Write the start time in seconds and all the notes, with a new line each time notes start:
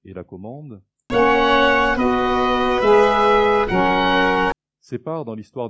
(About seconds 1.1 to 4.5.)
1.10 A#3 C#4 C#5 F#5
1.96 B3 F#4 B4 D#5
2.81 G#3 G#4 E5
3.67 F#3 C#4 A#4 F#5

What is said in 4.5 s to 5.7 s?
sépare dans l'histoire